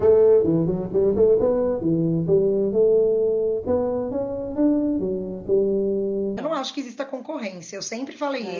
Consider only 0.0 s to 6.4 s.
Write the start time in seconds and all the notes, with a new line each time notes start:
0.00 A3
0.43 E3
0.66 F#3
0.92 G3
1.15 A3
1.39 B3
1.81 E3
2.27 G3
2.72 A3
3.66 B3
4.11 C#4
4.55 D4
4.99 F#3
5.47 G3